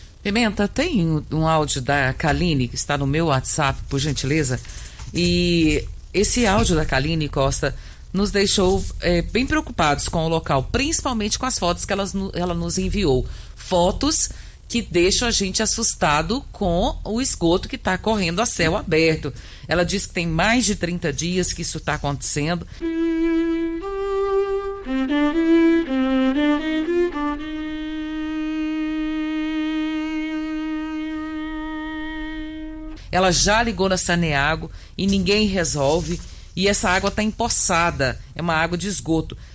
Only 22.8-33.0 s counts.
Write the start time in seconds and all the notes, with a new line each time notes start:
22.81 E4
23.81 G4
24.86 C4
25.08 D4
25.33 E4
25.87 C4
26.35 D4
26.59 D#4
26.85 F4
27.13 D4
27.38 D#4